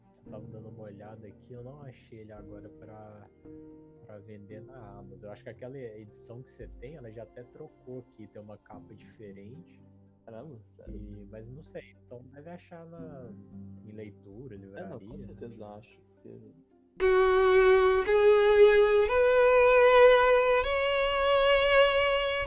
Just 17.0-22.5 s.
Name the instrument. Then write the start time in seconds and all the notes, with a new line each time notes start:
violin
17.00 F#4
18.06 G#4
19.08 B4
20.63 C#5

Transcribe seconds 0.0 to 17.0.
eu tava dando uma olhada aqui, eu não achei ele agora pra, pra vender na Amazon. Eu acho que aquela edição que você tem, ela já até trocou aqui, tem uma capa diferente. Caramba, sério? E, mas não sei, então deve achar na, em leitura, livraria. É, não, com certeza né? acho. Porque...